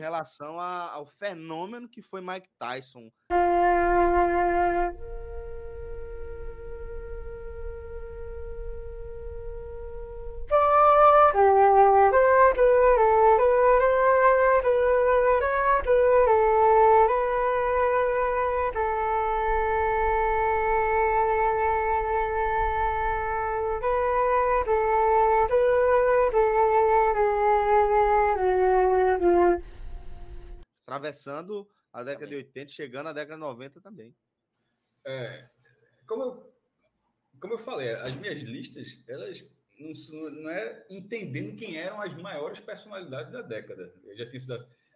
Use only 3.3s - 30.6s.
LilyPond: \new Staff \with { instrumentName = "flute" } { \time 4/4 \tempo 4 = 73 f'2 ais'2~ | ais'1~ | ais'8. d''4 g'4 c''8 b'8 a'16~ | a'16 b'8 c''4 b'4 cis''8 b'8 a'16~ |
a'8. b'2 a'4~ a'16~ | a'1~ | a'4 b'4 a'4 b'4 | a'4 gis'4. fis'4 f'8 | }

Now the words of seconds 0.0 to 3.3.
em relação a, ao fenômeno que foi Mike Tyson,